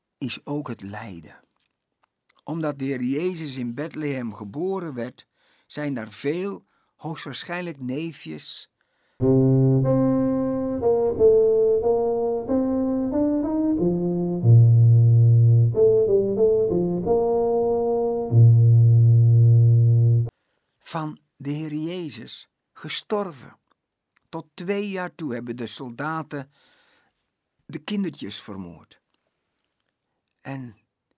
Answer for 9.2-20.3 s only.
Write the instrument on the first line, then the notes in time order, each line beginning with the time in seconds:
tuba
9.20 C3
9.83 C4
10.81 A#3
11.17 A3
11.81 A#3
12.48 C4
13.12 D4
13.43 D#4
13.79 F3
14.42 A#2
15.74 A3
16.07 G3
16.36 A3
16.70 F3
17.05 A#3
18.30 A#2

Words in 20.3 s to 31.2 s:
van de Heer Jezus gestorven. Tot twee jaar toe hebben de soldaten de kindertjes vermoord. En